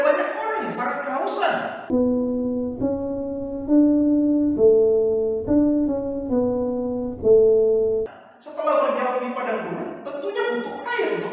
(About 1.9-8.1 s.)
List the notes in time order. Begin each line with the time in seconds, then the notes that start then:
1.90 B3
2.80 C#4
3.67 D4
4.57 A3
5.47 D4
5.87 C#4
6.29 B3
7.22 A3